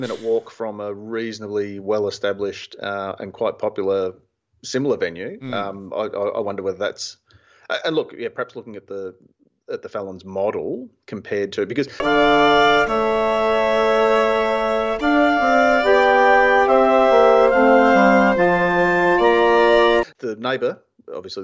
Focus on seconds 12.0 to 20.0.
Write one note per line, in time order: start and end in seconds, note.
12.00 12.85 D3
12.00 15.81 A4
12.00 12.86 D5
12.00 12.88 F5
12.86 14.98 A3
12.86 14.98 C#5
12.86 14.99 E5
15.00 15.40 D4
15.00 16.68 D5
15.00 15.84 F5
15.40 15.82 C4
15.81 16.66 B3
15.81 17.50 G4
15.81 16.67 G5
16.66 17.08 C4
16.66 19.18 C5
16.66 17.49 E5
17.10 17.52 A#3
17.49 17.93 A3
17.49 18.35 C4
17.49 18.33 F5
17.93 18.35 G3
18.35 19.18 F3
18.35 20.03 F4
18.35 19.21 A5
19.18 20.03 A#3
19.18 20.02 D5
19.18 20.03 A#5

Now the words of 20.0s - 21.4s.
the neighbour, obviously